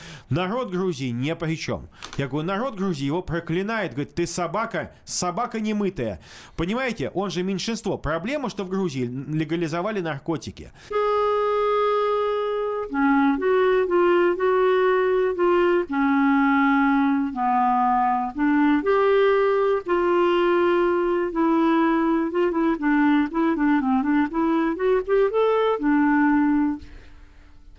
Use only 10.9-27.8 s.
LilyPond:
\new Staff \with { instrumentName = "clarinet" } { \time 4/4 \tempo 4 = 121 gis'1 | cis'4 fis'4 f'4 fis'4~ | fis'4 f'4 cis'2~ | cis'4 b2 d'4 |
g'2 f'2~ | f'4 e'2 f'8 e'8 | d'4 e'8 d'8 c'8 d'8 e'4 | fis'8 g'8 a'4 d'2 | }